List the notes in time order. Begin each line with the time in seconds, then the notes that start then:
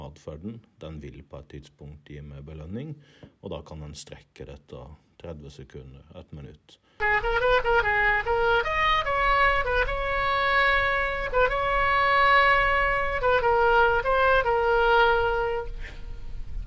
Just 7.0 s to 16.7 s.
7.00 G#4
7.23 A#4
7.40 B4
7.63 A#4
7.82 G#4
8.25 A#4
8.64 D#5
9.04 C#5
9.64 B4
9.87 C#5
11.32 B4
11.49 C#5
13.21 B4
13.41 A#4
14.04 C5
14.44 A#4